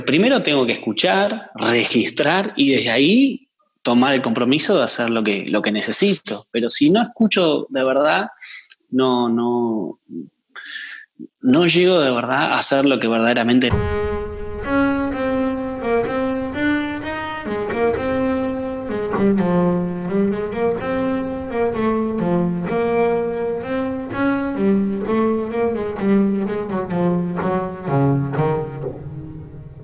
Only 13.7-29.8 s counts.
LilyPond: \new Staff \with { instrumentName = "double bass" } { \time 4/4 \tempo 4 = 127 gis2 cis'4 c'4~ | c'8 ais8 c'4 d'4 dis'4 | gis8 ais8 c'2 gis8 g8 | f4. g8 gis8 ais8 c'4~ |
c'8 ais8 a4 f4 ais4~ | ais4 c'4 cis'4 g4 | a4 ais8 gis8 g4 gis8 fis8 | f4 fis4 cis4 dis4 | }